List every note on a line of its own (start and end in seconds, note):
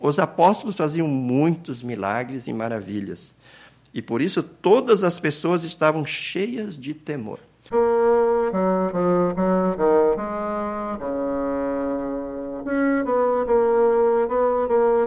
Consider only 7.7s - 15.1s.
7.71 8.51 A#3
8.51 8.92 F#3
8.92 9.33 F3
9.36 9.77 F#3
9.77 10.16 D#3
10.16 10.98 G#3
10.99 12.63 C#3
12.64 13.04 C#4
13.04 13.45 B3
13.46 14.28 A#3
14.28 14.68 B3
14.68 15.07 A#3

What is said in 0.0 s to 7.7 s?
Os apóstolos faziam muitos milagres e maravilhas, e por isso todas as pessoas estavam cheias de temor.